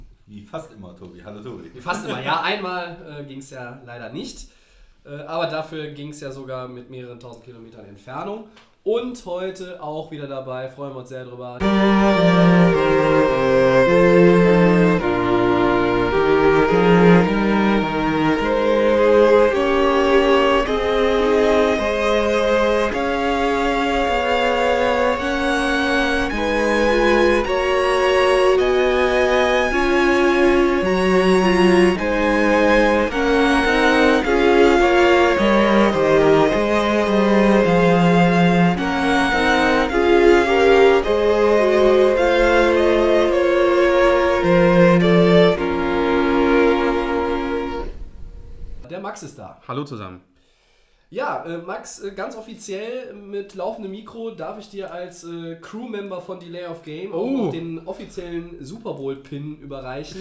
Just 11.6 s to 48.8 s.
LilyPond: <<
  \new Staff \with { instrumentName = "violin" } { \time 4/4 \tempo 4 = 53 d''4 c''2 ais'4~ | ais'2 c''4 cis''4 | dis''2 f''2 | fis''4 gis''4 ais''4 gis''4~ |
gis''4 ais''4 gis''4 fis''4 | f''4 dis''2 f''4 | fis''4 f''4 dis''4 f''8 dis''8 | cis''4 c''8 d''8 ais'2 | }
  \new Staff \with { instrumentName = "violin" } { \time 4/4 ais'2 a'4 f'4 | g'8 gis'8 ais'4. gis'8 g'4 | gis'4 c''4 cis''2~ | cis''4 b'4 cis''4 dis''4 |
cis''2 c''4 ais'4 | gis'8 cis''4 c''16 ais'16 c''2 | ais'4 gis'8 ais'8 c''2~ | c''8 ais'4 a'8 f'2 | }
  \new Staff \with { instrumentName = "viola" } { \time 4/4 g'2 f'8 dis'8 d'4 | dis'2. cis'4 | c'8 dis'8 gis'2. | cis'4 dis'8 f'8 fis'2 |
f'4 fis'8 f'8 dis'4 cis'8 dis'8 | f'4 ais'8 g'8 gis'2 | cis'8 dis'8 f'8 g'8 gis'8 fis'8 f'4~ | f'2 cis'2 | }
  \new Staff \with { instrumentName = "cello" } { \time 4/4 g8 f8 dis8 c8 f4 ais,4 | dis8 f8 g8 dis8 gis4 ais4 | c'4 gis4 cis'4 b4 | ais4 gis4 ais4 b4 |
cis'4 fis4 gis4 ais8 c'8 | cis'8 ais8 g8 dis8 gis8 g8 f4 | ais8 c'8 cis'4 gis4 a4 | ais4 f4 ais2 | }
>>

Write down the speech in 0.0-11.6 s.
Wie fast immer, Tobi. Hallo, Tobi. Wie fast immer. Ja, einmal äh, ging es ja leider nicht. Äh, aber dafür ging es ja sogar mit mehreren tausend Kilometern Entfernung. Und heute auch wieder dabei, freuen wir uns sehr drüber.